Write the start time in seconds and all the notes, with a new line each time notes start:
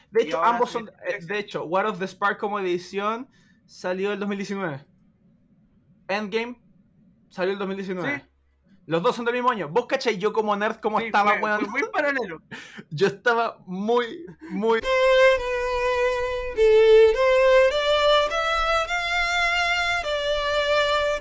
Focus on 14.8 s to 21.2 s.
14.83 C5
15.38 B4
16.56 A4
17.14 C5
17.70 D5
18.30 E5
18.87 F5
20.03 D5